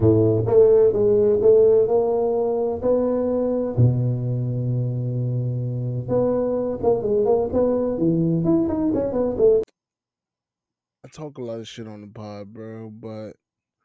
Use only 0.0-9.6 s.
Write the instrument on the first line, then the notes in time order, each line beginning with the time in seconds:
tuba
0.00 A2
0.46 A3
0.92 G#3
1.41 A3
1.87 A#3
2.82 B3
3.76 B2
6.08 B3
6.82 A#3
7.02 G#3
7.25 A#3
7.52 B3
7.98 E3
8.44 E4
8.68 D#4
8.93 C#4
9.12 B3
9.37 A3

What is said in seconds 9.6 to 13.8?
I talk a lot of shit on the pod, bro, but